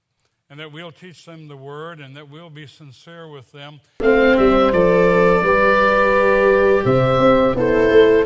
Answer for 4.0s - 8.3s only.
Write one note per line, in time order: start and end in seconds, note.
4.00 4.35 A3
4.00 4.72 C4
4.00 5.42 C5
4.00 4.36 F5
4.36 4.72 G3
4.36 4.72 E5
4.72 5.42 F3
4.72 5.44 A4
4.72 6.84 D5
5.42 6.83 G3
5.42 7.57 G4
5.42 6.83 B4
6.84 7.18 C3
6.84 7.55 C5
6.84 7.55 E5
7.18 7.53 C4
7.54 7.89 B3
7.54 8.25 E4
7.54 8.25 A4
7.54 8.25 C5
7.90 8.25 A3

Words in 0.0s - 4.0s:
And that we'll teach them the word and that we'll be sincere with them